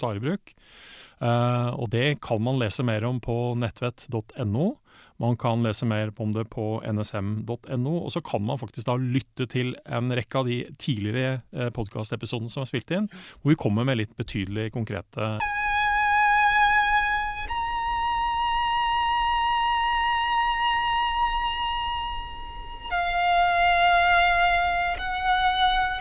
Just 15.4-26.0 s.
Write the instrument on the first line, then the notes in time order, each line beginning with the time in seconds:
violin
15.40 G#5
17.48 A#5
22.90 F5
24.97 F#5